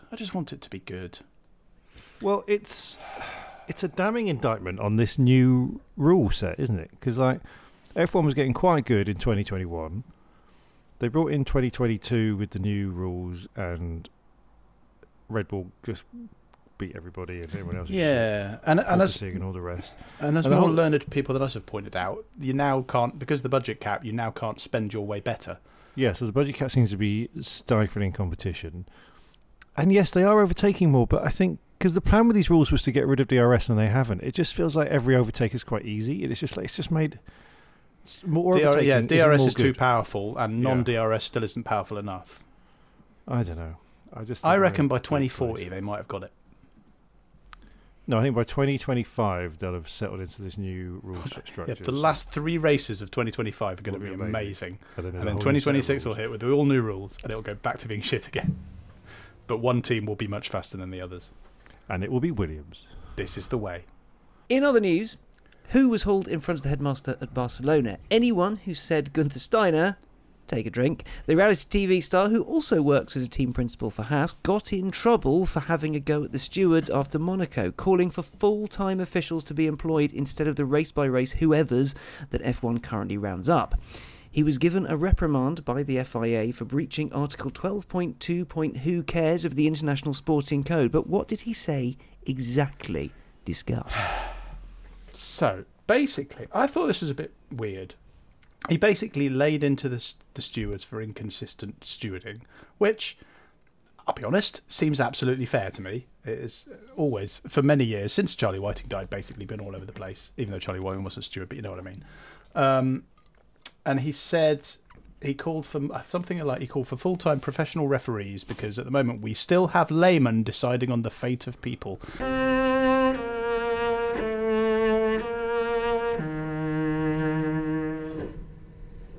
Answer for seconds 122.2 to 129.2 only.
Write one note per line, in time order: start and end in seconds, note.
122.20 123.15 C4
123.15 124.15 A#3
124.19 125.19 A3
125.20 126.18 A#3
126.18 128.18 D#3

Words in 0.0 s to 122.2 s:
I just want it to be good. Well, it's it's a damning indictment on this new rule set, isn't it? Because like F1 was getting quite good in 2021. They brought in 2022 with the new rules, and Red Bull just beat everybody, and everyone else. was Yeah, and and as focusing and all the rest. and as And the more whole- learned people than us have pointed out, you now can't because of the budget cap. You now can't spend your way better. Yeah, so the budget cap seems to be stifling competition. And yes, they are overtaking more, but I think because the plan with these rules was to get rid of DRS and they haven't, it just feels like every overtake is quite easy. It's just like it's just made more DR, yeah, DRS more is too powerful, and non-DRS still isn't powerful enough. I don't know. I just I reckon by in a bad 2040 they might have got it. No, I think by 2025 they'll have settled into this new rule stru- Yeah, structure. the last three races of 2025 are going to be be amazing, amazing. and then, and then 2026 will hit with all new rules, and it'll go back to being shit again. But one team will be much faster than the others. and it will be Williams. This is the way. In other news, who was hauled in front of the headmaster at Barcelona? Anyone who said Gunther Steiner, take a drink, the reality TV star who also works as a team principal for Haas, got in trouble for having a go at the stewards after Monaco, calling for full time officials to be employed instead of the race by race whoever's that F1 currently rounds up. He was given a reprimand by the FIA for breaching Article 12.2. Point Who cares of the International Sporting Code? But what did he say exactly? Discuss. So basically, I thought this was a bit weird. He basically laid into the, the stewards for inconsistent stewarding, which, I'll be honest, seems absolutely fair to me. It is always, for many years, since Charlie Whiting died, basically been all over the place, even though Charlie Whiting wasn't a steward, but you know what I mean. Um, and he said he called for something like he called for full-time professional referees because at the moment we still have laymen deciding on the fate of people